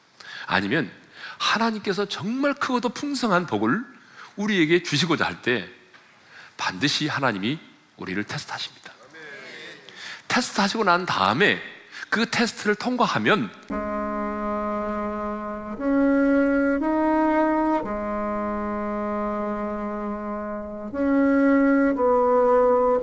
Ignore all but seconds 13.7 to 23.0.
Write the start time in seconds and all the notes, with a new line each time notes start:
13.70 G#3
15.77 C#4
16.80 D#4
17.83 G#3
20.91 C#4
21.95 B3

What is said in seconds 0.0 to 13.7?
아니면 하나님께서 정말 크고도 풍성한 복을 우리에게 주시고자 할 때, 반드시 하나님이 우리를 테스트하십니다. 테스트하시고 난 다음에 그 테스트를 통과하면